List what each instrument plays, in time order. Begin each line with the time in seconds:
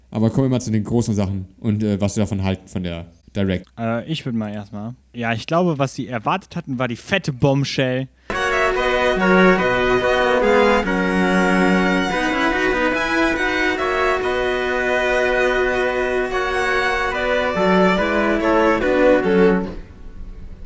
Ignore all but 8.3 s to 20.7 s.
8.30 cello A#3 F#4, trumpet C#5, violin F#5
8.51 violin E5
8.74 cello B3, trumpet B4, violin D#5
9.15 cello F#3, trumpet A#4, violin C#5
9.57 cello B2, trumpet B4, violin D#5
9.99 cello B3, trumpet F#4
10.22 cello A#3
10.40 cello G#3, trumpet G#4, violin F5
10.83 cello F#3 C#4, trumpet A#4, violin F#5
12.10 cello B3 D#4, trumpet B4
12.30 cello C#4 E4
12.50 cello D#4 F#4
12.71 cello B3 D#4
12.91 cello E4, violin G#5
13.35 cello D#4 F#4, violin F#5
13.77 cello A#3, trumpet C#5, violin E5
14.21 cello B3, trumpet B4, violin D#5
16.30 cello A#3, trumpet C#5, violin F#5
17.11 cello B3, trumpet B4, violin D5
17.55 cello F#3, trumpet A4
17.97 cello G#3 E4, trumpet B4
18.39 cello A3, trumpet A4, violin C#5
18.80 cello B3 D4, trumpet F#4, violin B4
19.23 cello F#3 C#4, violin A4